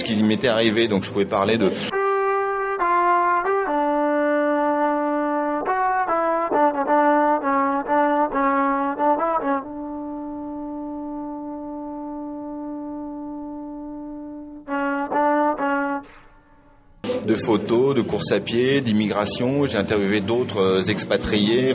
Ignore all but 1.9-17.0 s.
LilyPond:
\new Staff \with { instrumentName = "trombone" } { \time 4/4 \tempo 4 = 136 g'2 f'4. g'8 | d'1~ | d'8 fis'4 e'4 d'8 cis'16 d'8.~ | d'8 cis'4 d'4 cis'4. |
d'8 e'8 cis'8 d'2~ d'8~ | d'1~ | d'1~ | d'4 cis'4 d'4 cis'4 | }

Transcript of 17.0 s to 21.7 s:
de photos, de course à pied, d'immigration. J'ai interviewé d'autres euh, expatriés.